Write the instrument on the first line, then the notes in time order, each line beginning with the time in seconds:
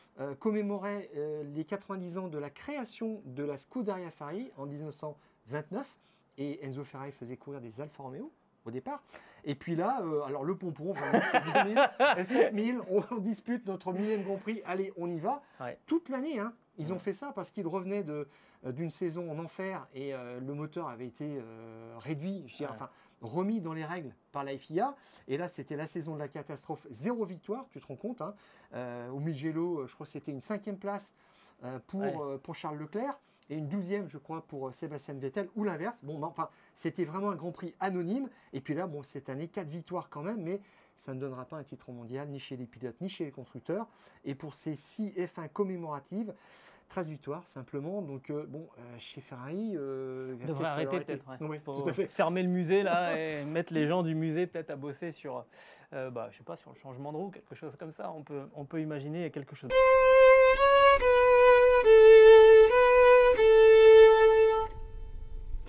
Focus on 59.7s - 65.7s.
violin
59.70 C5
60.56 C#5
61.00 B4
61.83 A4
62.69 B4
63.37 A4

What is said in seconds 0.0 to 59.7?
euh, commémorait euh, les 90 ans de la création de la Scuderia Ferrari en 1929. Et Enzo Ferrari faisait courir des Alfa Romeo au départ. Et puis là, euh, alors le pompon, vraiment, c'est 2000, SF1000, on, on dispute notre millième Grand Prix, allez, on y va. Ouais. Toute l'année, hein, ils ont Ouais. fait ça parce qu'ils revenaient de, euh, d'une saison en enfer et euh, le moteur avait été euh, réduit, je dirais, Ouais. enfin remis dans les règles par la FIA. Et là, c'était la saison de la catastrophe, zéro victoire, tu te rends compte. hein. Au Mugello, je crois que c'était une cinquième place pour, pour Charles Leclerc et une douzième, je crois, pour euh, Sébastien Vettel ou l'inverse. Bon, bah, enfin, c'était vraiment un Grand Prix anonyme. Et puis là, bon, cette année, quatre victoires quand même, mais ça ne donnera pas un titre mondial ni chez les pilotes ni chez les constructeurs. Et pour ces six F1 commémoratives, 13 victoires simplement. Donc, euh, bon, euh, chez Ferrari, euh, il devrait arrêter peut-être. ouais. Faut fermer le musée là et mettre les gens du musée peut-être à bosser sur, bah, je sais pas, sur le changement de roue, quelque chose comme ça. On peut, on peut imaginer quelque chose.